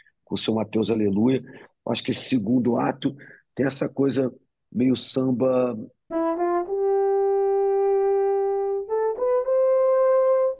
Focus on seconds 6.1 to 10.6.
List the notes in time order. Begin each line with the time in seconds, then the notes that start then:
6.10 E4
6.37 F4
6.67 G4
8.88 A4
9.18 B4
9.44 C5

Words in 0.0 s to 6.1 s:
com o seu Mateus Aleluia. Acho que esse segundo ato tem essa coisa meio samba,